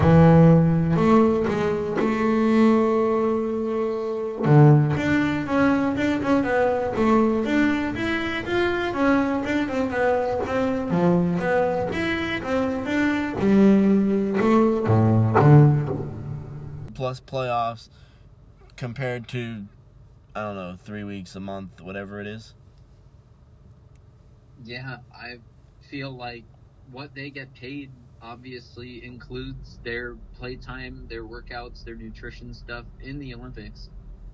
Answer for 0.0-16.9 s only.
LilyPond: \new Staff \with { instrumentName = "double bass" } { \time 4/4 \tempo 4 = 121 e2 a4 gis4 | a1~ | a4 d4 d'4 cis'4 | d'8 cis'8 b4 a4 d'4 |
e'4 f'4 cis'4 d'8 c'8 | b4 c'4 f4 b4 | e'4 c'4 d'4 g4~ | g4 a4 a,4 d4 | }